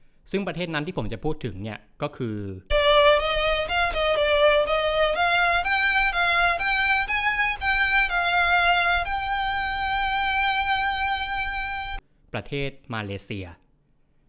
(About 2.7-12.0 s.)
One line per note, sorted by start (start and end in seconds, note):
2.70 3.19 D5
3.19 3.68 D#5
3.68 3.92 F5
3.93 4.16 D#5
4.16 4.65 D5
4.66 5.15 D#5
5.15 5.64 F5
5.64 6.12 G5
6.12 6.58 F5
6.58 7.07 G5
7.07 7.56 G#5
7.60 8.09 G5
8.09 9.04 F5
9.04 11.97 G5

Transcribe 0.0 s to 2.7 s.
ซึ่งประเทศนั้นที่ผมจะพูดถึงเนี่ยก็คือ